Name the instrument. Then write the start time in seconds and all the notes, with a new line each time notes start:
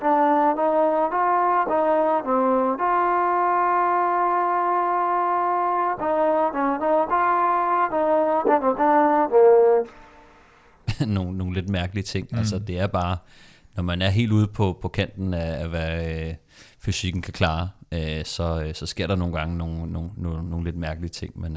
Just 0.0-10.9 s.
trombone
0.00 D4
0.56 D#4
1.11 F4
1.68 D#4
2.24 C4
2.78 F4
5.99 D#4
6.53 C#4
6.80 D#4
7.10 F4
7.90 D#4
8.47 D4
8.60 C4
8.77 D4
9.29 A#3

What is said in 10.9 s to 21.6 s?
nogle, nogle lidt mærkelige ting. Mm. Altså det er bare, når man er helt ude på, på kanten af, af hvad øh, fysikken kan klare, øh, så, øh, så sker der nogle gange nogle, nogle, nogle, nogle lidt mærkelige ting, men...